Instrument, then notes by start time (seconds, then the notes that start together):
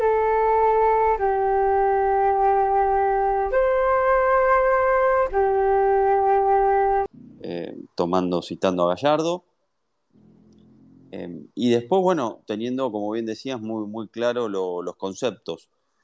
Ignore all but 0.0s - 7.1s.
flute
0.00 A4
1.18 G4
3.51 C5
5.31 G4